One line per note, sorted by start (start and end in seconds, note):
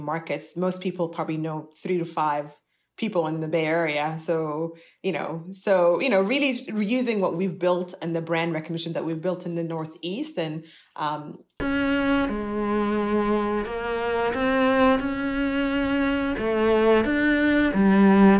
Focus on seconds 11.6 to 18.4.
11.60 12.28 C#4
12.28 13.65 G#3
13.65 14.33 A#3
14.34 14.99 C4
14.99 16.35 C#4
16.38 17.04 A3
17.04 17.72 D4
17.73 18.40 G3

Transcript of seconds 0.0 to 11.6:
markets. Most people probably know three to five people in the Bay Area. So, you know, so, you know, really using what we've built and the brand recognition that we've built in the Northeast and um,